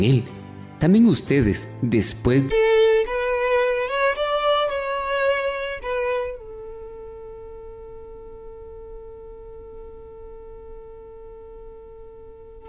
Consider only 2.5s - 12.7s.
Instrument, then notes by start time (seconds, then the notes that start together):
violin
2.50 A4
3.06 B4
3.88 C#5
4.15 D5
4.69 C#5
5.82 B4
6.37 A4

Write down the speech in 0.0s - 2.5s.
Él. También ustedes, después